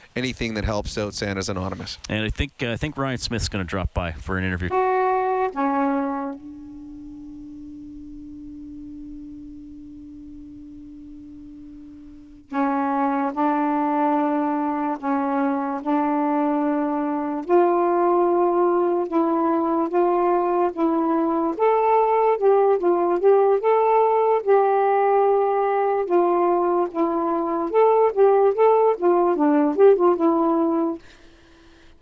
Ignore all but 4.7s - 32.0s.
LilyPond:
\new Staff \with { instrumentName = "saxophone" } { \time 4/4 \tempo 4 = 73 fis'4 cis'4 d'2~ | d'1~ | d'4. cis'4 d'4.~ | d'8 cis'4 d'2 f'8~ |
f'4. e'4 f'4 e'8~ | e'8 a'4 g'8 f'8 g'8 a'4 | g'2 f'4 e'4 | a'8 g'8 a'8 f'8 d'8 g'16 f'16 e'4 | }